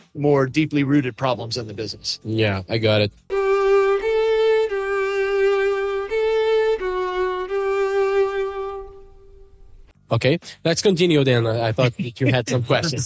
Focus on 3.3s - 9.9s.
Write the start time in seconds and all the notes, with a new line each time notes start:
3.30 G4
4.01 A4
4.69 G4
6.09 A4
6.79 F#4
7.48 G4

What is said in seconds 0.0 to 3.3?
more deeply rooted problems in the business. Yeah, I got it.